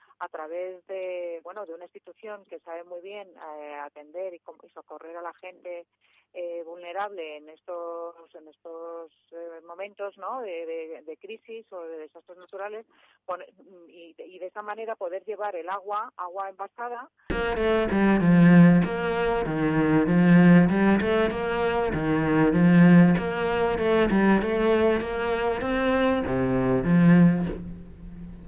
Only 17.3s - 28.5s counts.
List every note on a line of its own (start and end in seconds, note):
17.30 17.56 A#3
17.56 17.87 A3
17.91 18.20 G3
18.20 18.82 F3
18.84 19.45 A#3
19.45 20.06 D#3
20.06 20.68 F3
20.69 21.00 G3
21.01 21.30 A3
21.30 21.92 A#3
21.93 22.53 D#3
22.53 23.15 F3
23.17 23.78 A#3
23.78 24.09 A3
24.10 24.41 G3
24.41 25.00 A3
25.00 25.61 A#3
25.61 26.23 C4
26.26 26.83 C3
26.83 27.45 F3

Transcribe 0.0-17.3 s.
a través de bueno de una institución que sabe muy bien eh, atender y, socorrer a la gente eh, vulnerable en estos en estos eh, momentos ¿no? de, crisis o de desastres naturales y, y de esa manera poder llevar el agua agua envasada